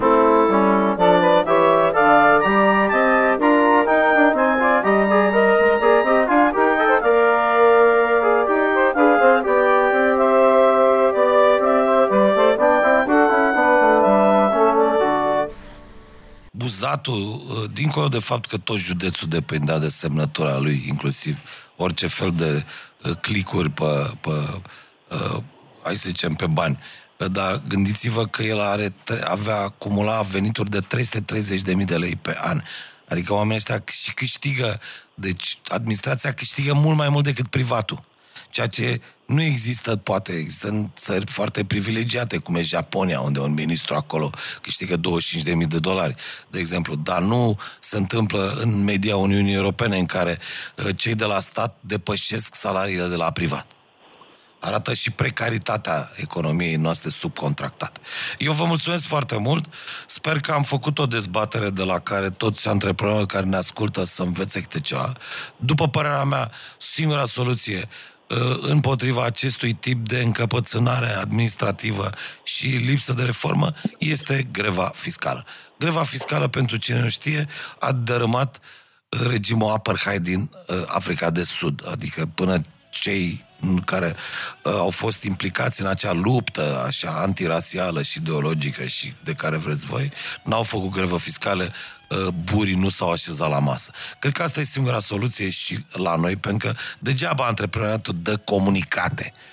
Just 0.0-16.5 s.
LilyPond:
<<
  \new Staff \with { instrumentName = "clarinet" } { \time 4/4 \tempo 4 = 124 a'2 d''4 e''4 | f''4 ais''4 a''4 ais''4 | g''4 gis''4 ais''2~ | ais''4 gis''8 g''4 f''4.~ |
f''4. g''4 f''4 g''8~ | g''4 e''2 d''4 | e''4 d''4 g''4 fis''4~ | fis''4 e''4. d''4. | }
  \new Staff \with { instrumentName = "saxophone" } { \time 4/4 e'2 a'8 b'8 cis''4 | d''2 dis''4 ais'4~ | ais'4 c''8 d''8 dis''8 d''8 dis''4 | d''8 dis''8 f''8 ais'8 dis''16 c''16 d''4.~ |
d''2 c''8 b'8 c''8 d''8~ | d''4 c''2 d''4~ | d''8 c''8 b'8 c''8 d''4 a'4 | b'2 a'2 | }
  \new Staff \with { instrumentName = "trombone" } { \time 4/4 c'4 cis'4 d'4 g'4 | a'4 g'2 f'4 | dis'4. f'8 g'8 gis'8 ais'4 | gis'8 g'8 f'8 g'8 a'8 ais'4.~ |
ais'4 gis'8 g'4 gis'4 g'8~ | g'1~ | g'2 d'8 e'8 fis'8 e'8 | d'2 cis'4 fis'4 | }
  \new Staff \with { instrumentName = "bassoon" } { \time 4/4 a4 g4 f4 e4 | d4 g4 c'4 d'4 | dis'8 d'8 c'4 g4. gis8 | ais8 c'8 d'8 dis'4 ais4.~ |
ais4. dis'4 d'8 c'8 b8~ | b8 c'2~ c'8 b4 | c'4 g8 a8 b8 c'8 d'8 cis'8 | b8 a8 g4 a4 d4 | }
>>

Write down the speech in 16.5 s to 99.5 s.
Buzatul, uh, dincolo de fapt că tot județul depindea de semnătura lui, inclusiv orice fel de uh, clicuri pe, pe uh, hai să zicem, pe bani, dar gândiți-vă că el are, avea acumula venituri de 330.000 de lei pe an. Adică oamenii ăștia și câștigă, deci administrația câștigă mult mai mult decât privatul. Ceea ce nu există, poate există în țări foarte privilegiate, cum e Japonia, unde un ministru acolo câștigă 25.000 de dolari, de exemplu. Dar nu se întâmplă în media Uniunii Europene, în care uh, cei de la stat depășesc salariile de la privat arată și precaritatea economiei noastre subcontractate. Eu vă mulțumesc foarte mult. Sper că am făcut o dezbatere de la care toți antreprenorii care ne ascultă să învețe câte ceva. După părerea mea, singura soluție uh, împotriva acestui tip de încăpățânare administrativă și lipsă de reformă este greva fiscală. Greva fiscală, pentru cine nu știe, a dărâmat regimul apartheid din uh, Africa de Sud, adică până cei care uh, au fost implicați în acea luptă așa antirasială și ideologică și de care vreți voi, n-au făcut grevă fiscale, uh, burii nu s-au așezat la masă. Cred că asta e singura soluție și la noi, pentru că degeaba antreprenoriatul dă comunicate